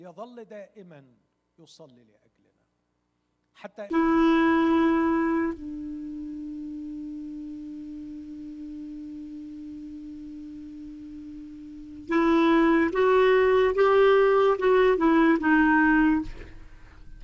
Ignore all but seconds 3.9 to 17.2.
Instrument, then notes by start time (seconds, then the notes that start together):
clarinet
3.90 E4
5.53 D4
12.08 E4
12.92 F#4
13.74 G4
14.58 F#4
14.97 E4
15.39 D#4